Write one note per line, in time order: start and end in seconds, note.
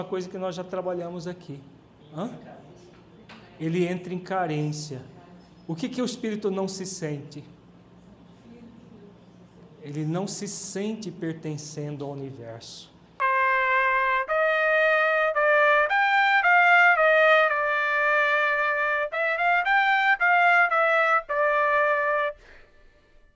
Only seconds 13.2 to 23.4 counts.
13.20 14.27 C5
14.28 15.34 D#5
15.34 15.88 D5
15.89 16.42 G5
16.43 16.96 F5
16.96 17.49 D#5
17.49 19.10 D5
19.12 19.37 E5
19.37 19.64 F5
19.64 20.18 G5
20.19 20.70 F5
20.70 21.23 E5
21.28 22.36 D5